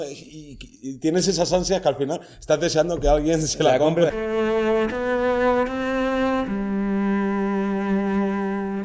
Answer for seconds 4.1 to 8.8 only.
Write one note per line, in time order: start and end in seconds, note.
4.10 4.89 A3
4.90 5.66 B3
5.66 6.45 C4
6.47 8.84 G3